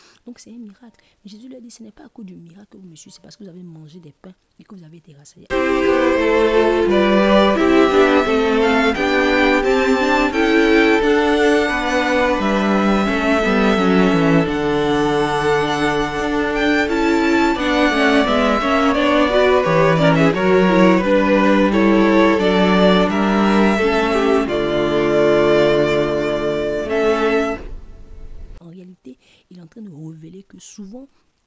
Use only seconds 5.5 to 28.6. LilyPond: <<
  \new Staff \with { instrumentName = "violin" } { \time 4/4 \tempo 4 = 87 c''2 d''4 e''4~ | e''8 f''8 g''4 a''4 g''4 | fis''2 e''2~ | e''4 fis''2. |
g''8 a''4 fis''4 e''4 d''8~ | d''8 cis''8 d''16 e''16 cis''4 b'4 cis''8~ | cis''8 d''4 e''2 d''8~ | d''2. e''4 | }
  \new Staff \with { instrumentName = "violin" } { \time 4/4 g'4 a'4 b'4 g'4 | a'4 g'2 a'4~ | a'4 b'2 a'4~ | a'1~ |
a'4. d''4. cis''4 | b'4 ais'16 gis'16 ais'4 b'4 a'8~ | a'4. ais'4 a'8 g'8 f'8~ | f'2. a'4 | }
  \new Staff \with { instrumentName = "viola" } { \time 4/4 e'4. f'4 g'8 e'8 d'8 | c'4 d'4 c'8 d'8 e'4 | d'2. cis'8 b8 | cis'4 d'2.~ |
d'8 e'4 d'8 cis'8 b8 cis'8 d'8 | fis'8 g'8 cis'8 fis'8 e'8 d'4 e'8~ | e'8 d'2 cis'4 a8~ | a2. cis'4 | }
  \new Staff \with { instrumentName = "cello" } { \time 4/4 c'8 b8 a4 g4 c'8 b8 | a4 b4 c'4 cis'4 | d'4 b4 g4 a8 g8 | fis8 e8 d2~ d8 d'8~ |
d'8 cis'4 b8 a8 gis8 ais8 b8~ | b8 e4 fis4 g4.~ | g8 fis4 g4 a4 d8~ | d2. a4 | }
>>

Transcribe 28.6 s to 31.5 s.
En réalité, il est en train de révéler que souvent,